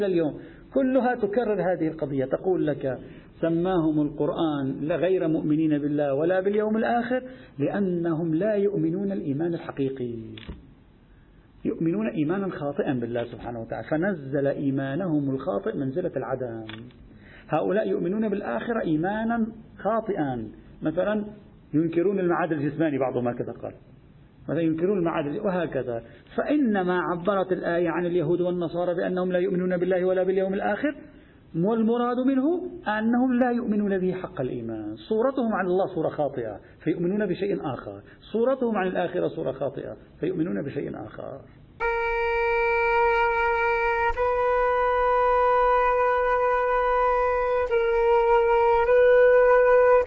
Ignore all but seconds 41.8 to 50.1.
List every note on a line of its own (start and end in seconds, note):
41.80 44.12 A#4
44.15 47.68 B4
47.69 48.86 A#4
48.86 50.04 B4